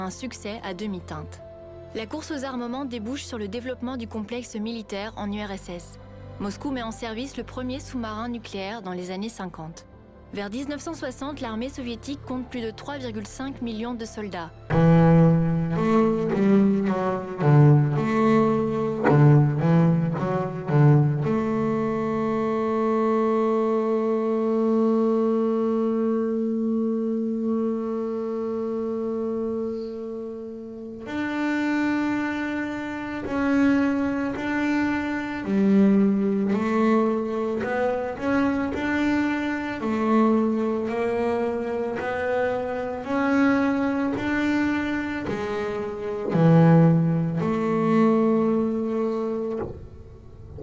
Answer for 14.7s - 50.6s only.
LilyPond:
\new Staff \with { instrumentName = "double bass" } { \time 4/4 \tempo 4 = 55 e4 a8 g8 fis8 d8 a4 | d8 e8 fis8 d8 a2~ | a1~ | a2. d'4~ |
d'4 cis'4 d'4 g4 | a4 b8 cis'8 d'4 a4 | ais4 b4 cis'4 d'4 | gis4 e4 a2 | }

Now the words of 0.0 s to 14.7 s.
un succès à demi-teinte. La course aux armements débouche sur le développement du complexe militaire en URSS. Moscou met en service le premier sous-marin nucléaire dans les années 50. Vers 1960, l'armée soviétique compte plus de 3,5 millions de soldats,